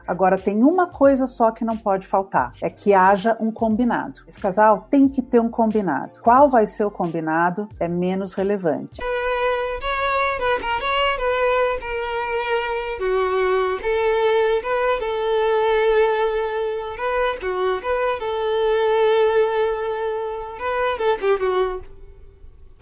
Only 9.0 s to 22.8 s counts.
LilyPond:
\new Staff \with { instrumentName = "violin" } { \time 4/4 \tempo 4 = 150 b'2 cis''4. b'8 | ais'8 cis''4 b'4. ais'4~ | ais'2 fis'2 | a'2 b'4 a'4~ |
a'1 | b'4 fis'4 b'4 a'4~ | a'1~ | a'4 b'4 a'8 g'8 fis'4 | }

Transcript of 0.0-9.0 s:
Agora, tem uma coisa só que não pode faltar: é que haja um combinado. Esse casal tem que ter um combinado. Qual vai ser o combinado é menos relevante.